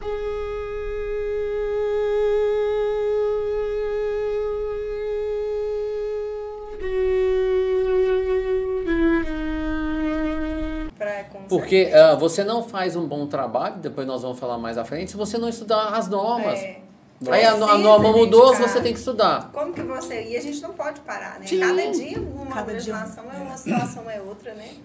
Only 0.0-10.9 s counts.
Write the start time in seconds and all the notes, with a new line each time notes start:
0.01 G#4
6.80 F#4
8.86 E4
9.24 D#4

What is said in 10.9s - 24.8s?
Pra, Porque ah, você não faz um bom trabalho, depois nós vamos falar mais à frente, se você não estudar as normas. É. Aí a, a norma mudou, dedicar. você tem que estudar. Como que você. E a gente não pode parar, né? Sim. Cada dia uma Cada dia legislação é uma situação, é outra, né?